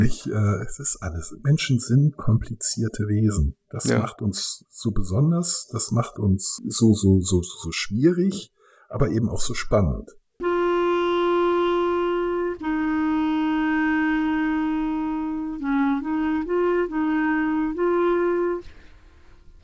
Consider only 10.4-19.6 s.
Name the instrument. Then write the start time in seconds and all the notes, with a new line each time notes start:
clarinet
10.40 F4
12.60 D#4
15.59 C#4
16.01 D#4
16.45 F4
16.88 D#4
17.74 F4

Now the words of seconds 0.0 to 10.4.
Nicht, äh, es ist alles. Menschen sind komplizierte Wesen. Das Ja. macht uns so besonders, das macht uns so so so so schwierig, aber eben auch so spannend.